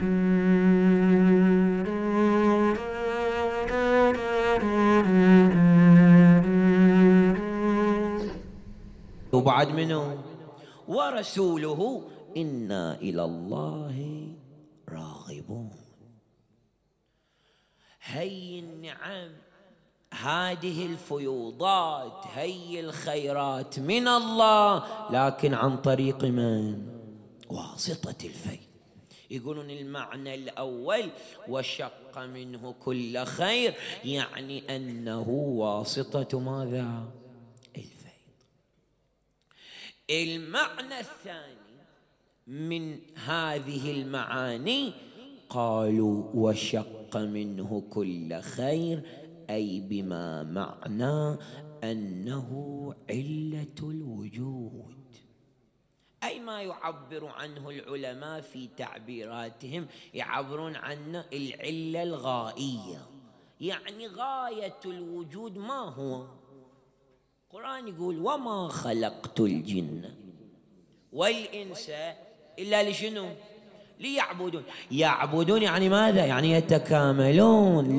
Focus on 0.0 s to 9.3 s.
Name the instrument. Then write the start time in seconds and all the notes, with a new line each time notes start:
cello
0.00 F#3
1.84 G#3
2.75 A#3
3.69 B3
4.15 A#3
4.60 G#3
5.04 F#3
5.54 F3
6.42 F#3
7.35 G#3